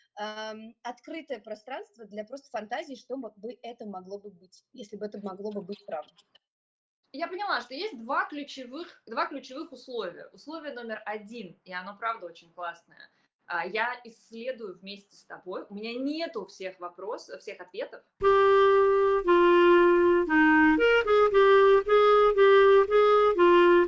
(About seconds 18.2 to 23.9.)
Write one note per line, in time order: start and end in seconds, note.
18.21 19.25 G4
19.25 20.26 F4
20.26 20.77 D#4
20.77 21.03 A#4
21.04 21.30 G#4
21.31 21.82 G4
21.85 22.34 G#4
22.34 22.86 G4
22.87 23.35 G#4
23.35 23.86 F4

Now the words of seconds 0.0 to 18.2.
эм, открытое пространство для просто фантазии, что бы это могло бы быть, если бы это могло бы быть правдой я поняла, что есть два ключевых, два ключевых условия. Условие номер один, и оно правда очень классное. А, я исследую вместе с тобой. У меня нету всех вопросов, всех ответов.